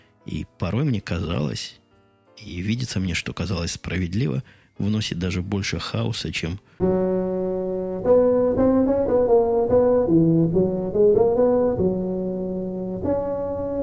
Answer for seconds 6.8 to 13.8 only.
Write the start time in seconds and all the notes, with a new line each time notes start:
6.80 F#3
8.04 B3
8.57 C4
8.86 C#4
9.07 B3
9.27 A#3
9.69 B3
10.07 E3
10.53 F#3
10.93 G#3
11.15 A#3
11.35 B3
11.77 F#3
13.04 C#4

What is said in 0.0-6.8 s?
и порой мне казалось, и видится мне, что казалось справедливо, вносит даже больше хаоса, чем